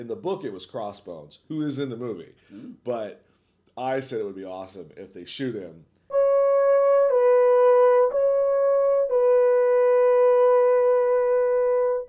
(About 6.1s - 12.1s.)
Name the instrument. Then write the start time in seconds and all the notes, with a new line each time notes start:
horn
6.10 C#5
7.10 B4
8.10 C#5
9.09 B4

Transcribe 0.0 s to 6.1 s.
In the book, it was Crossbones, who is in the movie, but I said it would be awesome if they shoot him.